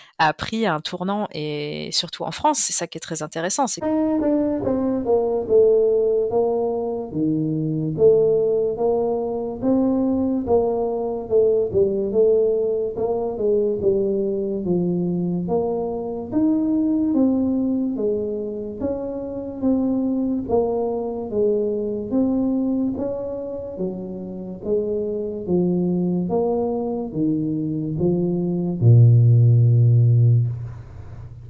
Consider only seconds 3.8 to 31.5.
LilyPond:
\new Staff \with { instrumentName = "tuba" } { \time 4/4 \tempo 4 = 72 dis'8 d'8 c'8 ais8 a4 ais4 | dis4 a4 ais4 c'4 | ais4 a8 g8 a4 ais8 gis8 | g4 f4 ais4 dis'4 |
c'4 gis4 cis'4 c'4 | ais4 gis4 c'4 cis'4 | fis4 gis4 f4 ais4 | dis4 f4 ais,2 | }